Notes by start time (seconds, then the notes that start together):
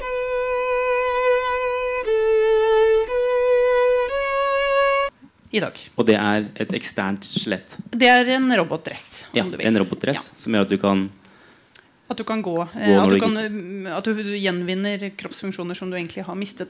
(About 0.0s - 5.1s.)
0.00 B4
2.05 A4
3.07 B4
4.08 C#5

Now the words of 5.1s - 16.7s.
i dag. Og det er et eksternt skjelett. Det er en robotdress. Ja, en robotdress som gjør at du kan At du kan gå. eh, Gå at, du kan, mm, at du gjenvinner kroppsfunksjoner som du egentlig har mistet.